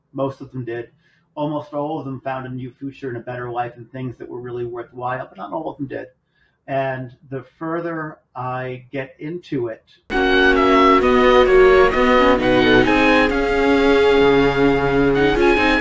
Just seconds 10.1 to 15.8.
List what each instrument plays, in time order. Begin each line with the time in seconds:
10.10 cello A#3, viola C#4 F#4, oboe F#5
10.55 oboe E5
11.01 viola B3, cello B3, oboe D#5
11.46 viola F#3, cello A#3, oboe C#5
11.90 cello B3, viola B3, oboe D#5
12.17 viola C#4
12.37 cello B2, viola D#4 B4, oboe F#5
12.62 viola A4
12.83 cello C4, viola G#4, oboe G#5
13.30 viola C#4, cello C#4, oboe F5
14.20 cello C#3
15.13 viola D#4, oboe F#5
15.35 cello C#4, viola F4, oboe G#5
15.56 cello C4, viola D#4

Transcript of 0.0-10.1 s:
Most of them did. Almost all of them found a new future and a better life and things that were really worthwhile, but not all of them did. And the further I get into it,